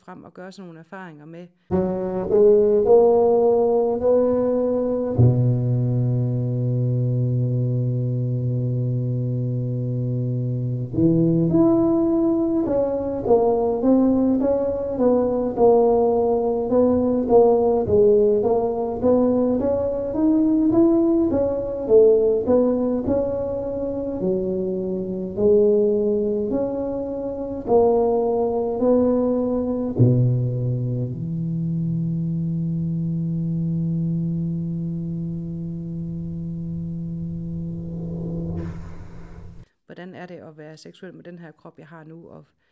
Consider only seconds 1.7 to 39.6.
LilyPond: \new Staff \with { instrumentName = "tuba" } { \time 4/4 \tempo 4 = 52 fis8 gis8 ais4 b4 b,4~ | b,1 | e8 e'4 cis'8 ais8 c'8 cis'8 b8 | ais4 b8 ais8 gis8 ais8 b8 cis'8 |
dis'8 e'8 cis'8 a8 b8 cis'4 fis8~ | fis8 gis4 cis'4 ais4 b8~ | b8 b,4 e2~ e8~ | e1 | }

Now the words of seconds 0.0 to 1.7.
frem og gøre sådan nogle erfaringer med,